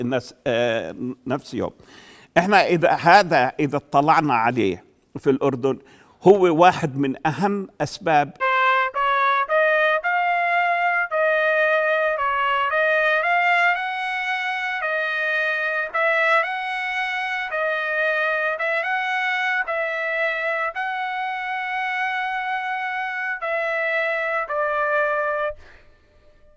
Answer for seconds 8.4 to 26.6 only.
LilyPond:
\new Staff \with { instrumentName = "trumpet" } { \time 4/4 \tempo 4 = 112 c''4 cis''4 dis''4 f''4~ | f''4 dis''2 cis''4 | dis''4 f''4 fis''2 | dis''2 e''4 fis''4~ |
fis''4 dis''2 e''8 fis''8~ | fis''4 e''2 fis''4~ | fis''1 | e''2 d''2 | }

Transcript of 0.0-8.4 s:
الناس آه نفس يوم إحنا إذا هذا إذا اطلعنا عليه في الأردن هو واحد من أهم أسباب